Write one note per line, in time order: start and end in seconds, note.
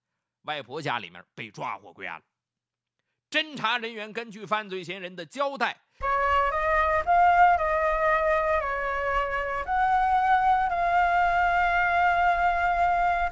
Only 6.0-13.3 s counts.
6.01 6.51 C#5
6.51 7.03 D#5
7.05 7.57 F5
7.57 8.60 D#5
8.60 9.64 C#5
9.65 10.69 F#5
10.69 13.30 F5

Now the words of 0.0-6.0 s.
外婆家里面被抓获归案了。侦查人员根据犯罪嫌疑人的交代，